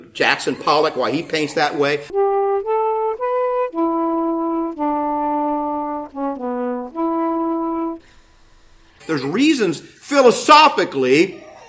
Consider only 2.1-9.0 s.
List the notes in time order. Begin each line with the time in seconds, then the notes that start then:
2.10 G4
2.62 A4
3.18 B4
3.70 E4
4.74 D4
6.11 C#4
6.36 B3
6.91 E4